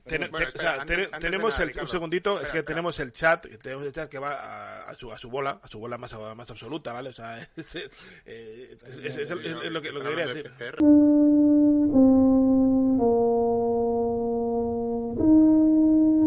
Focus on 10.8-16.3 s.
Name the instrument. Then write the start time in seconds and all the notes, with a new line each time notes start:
tuba
10.80 D4
11.92 C4
12.98 A#3
15.19 D#4